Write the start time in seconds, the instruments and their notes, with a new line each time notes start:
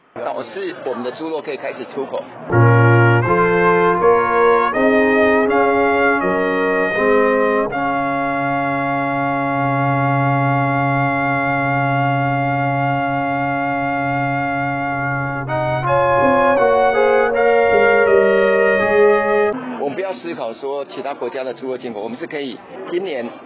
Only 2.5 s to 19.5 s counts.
2.50 tuba A#2, trombone C#4, horn F4, trumpet A#4
3.22 tuba F3, trombone F4, horn A4, trumpet C5
3.98 tuba A#3, horn A#4, trumpet C#5
4.73 tuba C4, trombone D#4, horn G#4, trumpet D#5
5.46 trombone C#4, tuba C#4, trumpet F5
6.20 tuba F#3, horn A#4, trumpet D#5
6.93 tuba G#3, trombone C4, horn G#4
7.67 tuba C#3, trombone C#4, trumpet F5
15.47 trombone D#4, trumpet F#5
15.82 trombone F4, horn C#5, trumpet G#5
16.21 tuba C4
16.57 tuba A#3, trombone F#4, trumpet F#5
16.93 trombone G#4, horn C5
17.28 trombone A#4, horn C#5
17.35 trumpet F5
17.70 tuba G#3
18.06 tuba G3, trumpet D#5
18.79 tuba G#3, trombone G#4